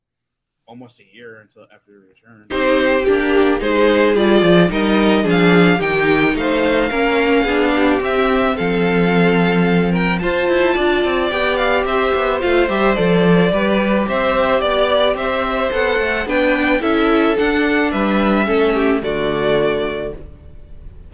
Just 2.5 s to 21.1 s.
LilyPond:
<<
  \new Staff \with { instrumentName = "violin" } { \time 4/4 \tempo 4 = 109 c''4 g'4 c''4 d''4 | dis''4 f''4 g''4 f''4~ | f''2 e''4 f''4~ | f''4. g''8 a''2 |
g''8 f''8 e''4 f''8 e''8 d''4~ | d''4 e''4 d''4 e''4 | fis''4 g''4 e''4 fis''4 | e''2 d''2 | }
  \new Staff \with { instrumentName = "violin" } { \time 4/4 g'2 gis'2 | ais'4 gis'4 g'4 c''4 | ais'4 gis'8 g'4. a'4~ | a'4. ais'8 c''4 d''4~ |
d''4 c''2. | b'4 c''4 d''4 c''4~ | c''4 b'4 a'2 | b'4 a'8 g'8 fis'2 | }
  \new Staff \with { instrumentName = "viola" } { \time 4/4 dis'4 d'4 dis'4 f'4 | dis'4 d'4 dis'2 | cis'4 d'4 c'2~ | c'2 f'2 |
g'2 f'8 g'8 a'4 | g'1 | a'4 d'4 e'4 d'4~ | d'4 cis'4 a2 | }
  \new Staff \with { instrumentName = "cello" } { \time 4/4 c'4 ais4 gis4 g8 f8 | g4 f4 dis4 a4 | ais4 b4 c'4 f4~ | f2 f'8 e'8 d'8 c'8 |
b4 c'8 b8 a8 g8 f4 | g4 c'4 b4 c'4 | b8 a8 b4 cis'4 d'4 | g4 a4 d2 | }
>>